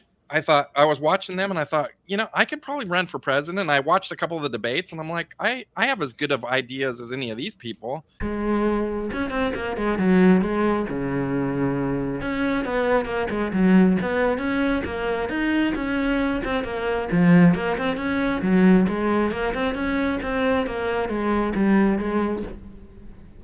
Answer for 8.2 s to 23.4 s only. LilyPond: \new Staff \with { instrumentName = "cello" } { \time 4/4 \tempo 4 = 135 gis2 cis'8 c'8 ais8 gis8 | fis4 gis4 cis2~ | cis4 cis'4 b4 ais8 gis8 | fis4 b4 cis'4 ais4 |
dis'4 cis'4. c'8 ais4 | f4 ais8 c'8 cis'4 fis4 | gis4 ais8 c'8 cis'4 c'4 | ais4 gis4 g4 gis4 | }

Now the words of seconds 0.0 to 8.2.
I thought I was watching them and I thought, you know, I could probably run for president. And I watched a couple of the debates and I'm like, I, I have as good of ideas as any of these people.